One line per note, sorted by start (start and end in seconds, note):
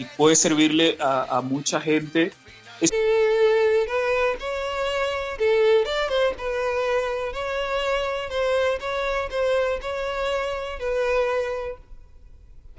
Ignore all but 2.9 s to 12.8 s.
2.90 3.87 A4
3.87 4.36 B4
4.40 5.38 C#5
5.38 5.85 A4
5.85 6.09 D5
6.09 6.33 C5
6.38 7.32 B4
7.32 8.29 C#5
8.29 8.78 C5
8.80 9.29 C#5
9.30 9.79 C5
9.81 10.79 C#5
10.79 11.77 B4